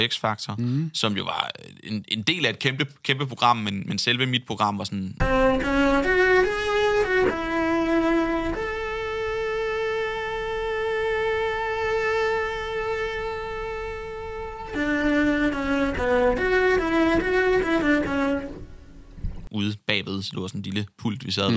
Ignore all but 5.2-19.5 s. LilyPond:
\new Staff \with { instrumentName = "cello" } { \time 4/4 \tempo 4 = 145 c'4 cis'4 fis'4 gis'4~ | gis'8 fis'8 e'2. | a'1~ | a'1~ |
a'1~ | a'2. d'4~ | d'4 cis'4 b4 fis'4 | e'4 fis'4 e'8 d'8 cis'4 | }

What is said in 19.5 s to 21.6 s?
ude bagved, så det var sådan en lille pult, vi sad mm.